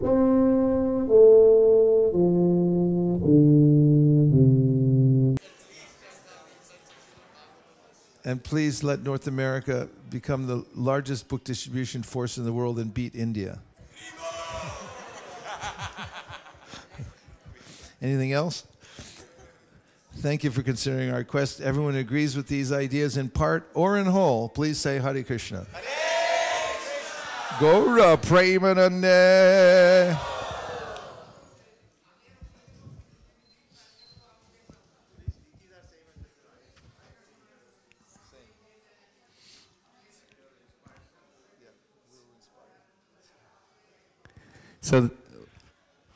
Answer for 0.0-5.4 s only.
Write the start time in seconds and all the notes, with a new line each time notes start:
0.02 C4
1.08 A3
2.12 F3
3.24 D3
4.31 C3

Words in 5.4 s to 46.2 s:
And please let North America become the largest book distribution force in the world and beat India. Anything else? Thank you for considering our quest. Everyone agrees with these ideas in part or in whole. Please say Hare Krishna. Hare Krishna. Gaura Premanande. So,